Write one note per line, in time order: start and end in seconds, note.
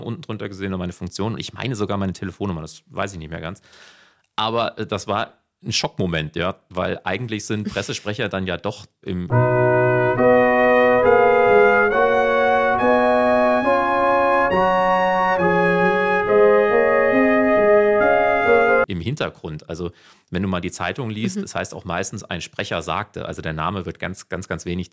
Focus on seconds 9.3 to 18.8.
9.30 10.16 B2
9.30 10.17 D#4
9.30 10.17 F#4
9.30 10.17 B4
10.16 11.03 B3
10.16 11.02 F#4
10.16 11.89 B4
10.16 11.04 D#5
11.02 11.48 A#3
11.02 11.89 G#4
11.02 11.90 F5
11.48 11.91 G#3
11.89 12.78 A#3
11.89 13.64 F#4
11.89 12.75 C#5
11.89 12.77 F#5
12.78 13.62 B3
12.78 13.64 D#5
12.78 14.50 G#5
13.62 14.49 C#4
13.62 14.51 F4
13.62 16.25 C#5
14.50 15.38 F#3
14.50 15.39 F#4
14.50 15.37 A#5
15.38 15.81 F3
15.38 18.84 G#4
15.38 16.25 G#5
15.81 16.25 F#3
16.25 16.70 G#3
16.25 16.69 C5
16.25 17.99 D#5
16.70 17.11 A#3
16.70 17.13 C#5
17.11 17.55 C4
17.11 18.44 D#5
17.56 18.00 G#3
17.99 18.43 C#4
17.99 18.84 F5
18.44 18.84 A#3
18.44 18.66 C#5
18.67 18.84 C5